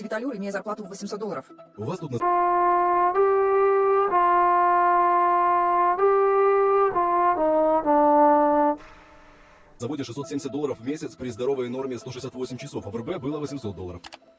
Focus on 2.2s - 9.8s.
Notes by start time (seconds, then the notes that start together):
2.20 F4
3.14 G4
4.10 F4
5.98 G4
6.93 F4
7.36 D#4
7.83 D4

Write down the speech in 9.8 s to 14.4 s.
заводе 670 долларов в месяц при здоровой норме 168 часов, а в РБ было 800 долларов.